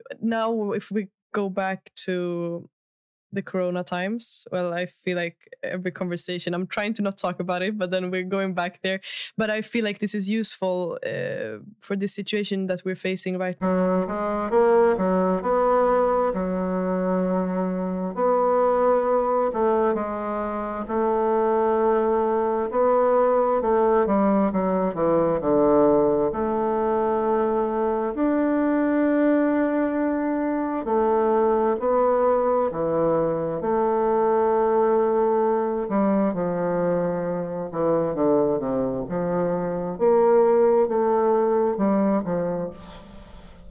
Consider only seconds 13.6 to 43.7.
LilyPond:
\new Staff \with { instrumentName = "bassoon" } { \time 4/4 \tempo 4 = 66 fis8 gis8 ais8 fis8 b4 fis4~ | fis4 b4. a8 gis4 | a2 b4 a8 g8 | fis8 e8 d4 a2 |
d'2. a4 | b4 e4 a2~ | a8 g8 f4. e8 d8 c8 | f4 ais4 a4 g8 f8 | }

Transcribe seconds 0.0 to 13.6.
now if we go back to the corona times. Well i feel like every conversation i'm trying to not talk about it but then we're going back there. But i feel like this is useful uh, for the situation that we're facing right